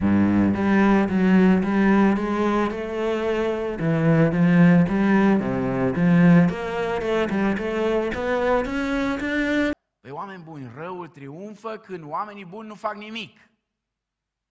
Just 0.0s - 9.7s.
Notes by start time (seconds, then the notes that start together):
0.00 G2
0.54 G3
1.08 F#3
1.63 G3
2.16 G#3
2.70 A3
3.79 E3
4.32 F3
4.88 G3
5.40 C3
5.95 F3
6.49 A#3
7.01 A3
7.29 G3
7.57 A3
8.14 B3
8.65 C#4
9.20 D4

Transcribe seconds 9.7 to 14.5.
Păi oameni buni, răul triumfă când oamenii buni nu fac nimic.